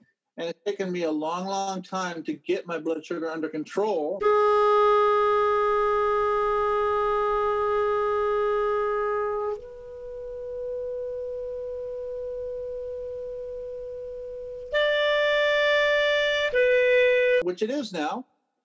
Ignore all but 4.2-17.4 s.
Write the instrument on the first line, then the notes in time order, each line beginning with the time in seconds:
clarinet
4.21 G#4
9.57 B4
14.72 D5
16.53 B4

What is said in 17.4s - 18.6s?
which it is now.